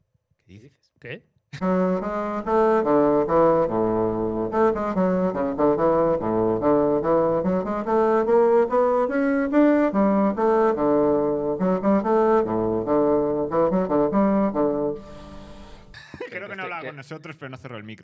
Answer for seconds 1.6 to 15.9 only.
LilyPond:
\new Staff \with { instrumentName = "bassoon" } { \time 4/4 \tempo 4 = 144 fis4 gis4 a4 d4 | e4 a,2 a8 gis8 | fis4 cis8 d8 e4 a,4 | d4 e4 fis8 gis8 a4 |
ais4 b4 cis'4 d'4 | g4 a4 d2 | fis8 g8 a4 a,4 d4~ | d8 e8 fis8 d8 g4 d4 | }